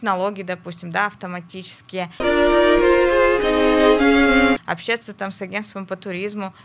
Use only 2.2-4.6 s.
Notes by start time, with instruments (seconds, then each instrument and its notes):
2.20 cello D4, viola F4, violin A#4 D5
2.51 cello D#4
2.80 cello F4, violin C5
3.09 violin G#4
3.41 cello C4, viola D#4, violin D#5
3.97 viola C#4, cello C#4, violin F5
4.26 viola C4